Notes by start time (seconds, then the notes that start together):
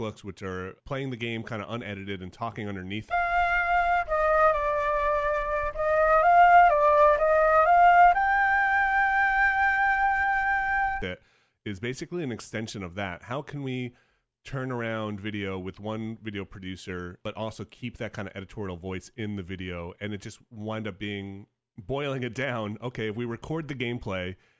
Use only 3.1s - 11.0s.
3.10 F5
4.07 D#5
4.52 D5
5.74 D#5
6.22 F5
6.69 D5
7.18 D#5
7.65 F5
8.14 G5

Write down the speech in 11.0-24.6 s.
it, is basically an extension of that. How can we turn around video with one video producer, but also keep that kind of editorial voice in the video? And it just wound up being boiling it down. Okay, if we record the gameplay